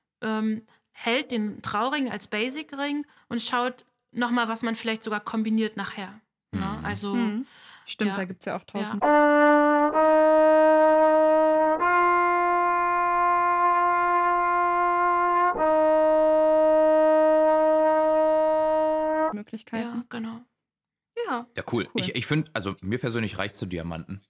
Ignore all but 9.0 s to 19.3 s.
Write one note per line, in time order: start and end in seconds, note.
9.03 9.92 D4
9.92 11.79 D#4
11.79 15.54 F4
15.57 19.32 D#4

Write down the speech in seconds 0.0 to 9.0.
ähm, hält den Trauring als Basic-Ring und schaut nochmal, was man vielleicht sogar kombiniert nachher. Ne? Mhm. Ne? Also mhm. Stimmt, ja. da gibt es ja auch tausend ja.